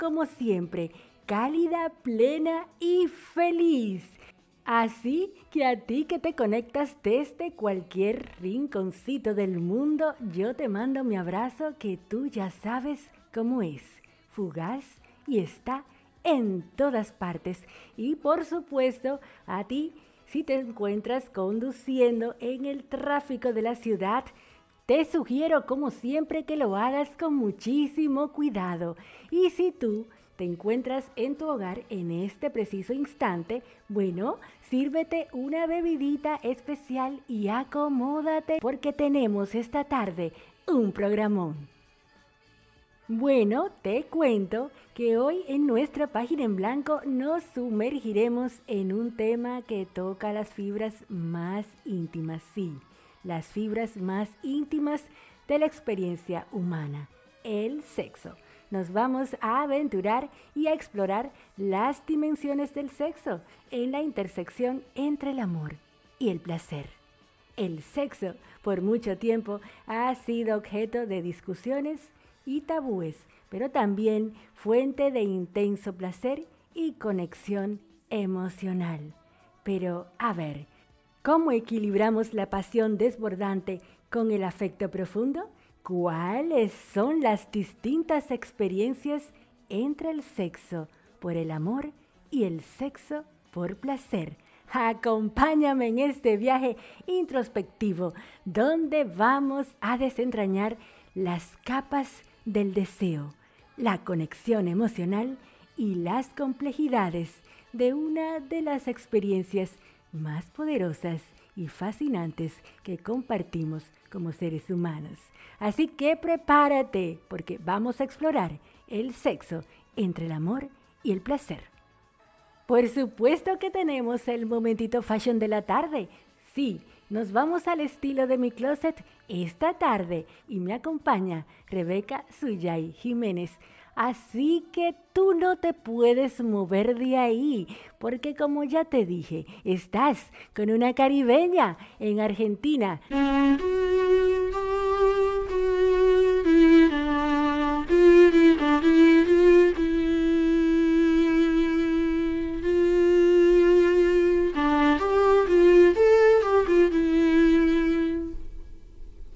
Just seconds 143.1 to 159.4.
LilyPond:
\new Staff \with { instrumentName = "viola" } { \time 4/4 \tempo 4 = 126 cis'4 fis'2 g'4~ | g'4 fis'2 e'4 | d'2 f'4 e'8 d'8 | e'4 f'4 e'2~ |
e'1 | f'1 | d'4 g'4 f'4 a'4 | g'8 f'8 e'2. | }